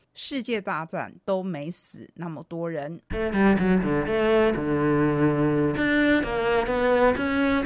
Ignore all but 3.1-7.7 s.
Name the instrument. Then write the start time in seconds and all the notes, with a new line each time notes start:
cello
3.12 A3
3.33 G3
3.58 F#3
3.83 D3
4.06 A3
4.55 D3
5.76 D4
6.23 A#3
6.67 B3
7.16 C#4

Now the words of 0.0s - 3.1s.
世界大战都没死那么多人。